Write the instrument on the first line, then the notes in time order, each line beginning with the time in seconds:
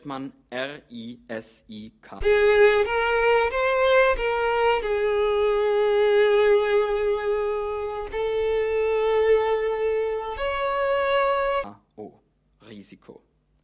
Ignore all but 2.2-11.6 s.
violin
2.22 G#4
2.85 A#4
3.50 C5
4.16 A#4
4.81 G#4
8.11 A4
10.37 C#5